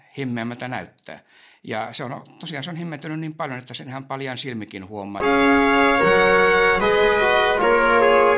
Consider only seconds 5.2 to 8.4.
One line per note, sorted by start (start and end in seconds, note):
5.20 6.00 C#4
5.20 5.98 G#4
5.20 6.80 C#5
5.20 6.03 F5
5.98 6.80 F#3
5.98 6.78 A#4
5.98 6.80 F#5
6.80 7.60 G#3
6.80 7.20 G#4
6.80 7.60 B4
6.80 7.60 D#5
7.20 7.56 F#4
7.56 8.37 A#3
7.56 8.36 F4
7.56 8.01 A#4
7.56 8.37 C#5
8.01 8.37 G#4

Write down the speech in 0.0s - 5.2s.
himmeämmätä näyttää. Ja se on tosiaan se on himmentynyt niin paljon, että sen ihan paljon silmikin huomaa,